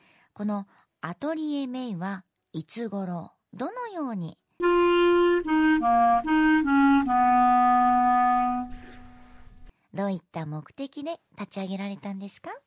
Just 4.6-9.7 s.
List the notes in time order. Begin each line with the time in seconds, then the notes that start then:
4.60 F4
5.44 D#4
5.80 A#3
6.24 D#4
6.63 C#4
7.05 B3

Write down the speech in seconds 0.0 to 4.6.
このアトリエメイはいつ頃、どのように、